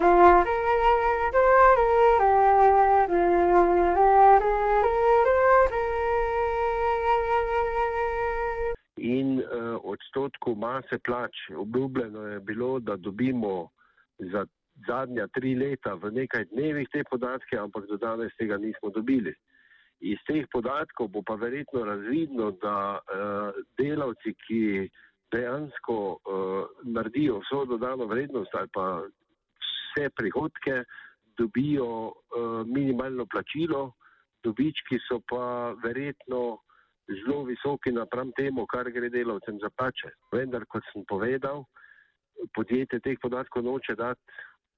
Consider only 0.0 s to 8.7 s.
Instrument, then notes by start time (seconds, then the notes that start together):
flute
0.00 F4
0.45 A#4
1.33 C5
1.75 A#4
2.19 G4
3.07 F4
3.95 G4
4.39 G#4
4.83 A#4
5.24 C5
5.70 A#4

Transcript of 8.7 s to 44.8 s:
in e, odstotku mase plač. Obljubljeno je bilo, da dobimo za zadnja tri leta v nekaj dnevih te podatke, ampak do danes tega nismo dobili. Iz teh podatkov bo pa verjetno razvidno, da uh, delavci, ki dejansko uh, naredijo vso dodano vrednost ali pa vse prihodke, dobijo uh, minimalno plačilo, dobički so pa verjetno zelo visoki napram temu, kar gre delavcem za plače. Vendar, kot sem povedal, podjetje teh podatkov noče dati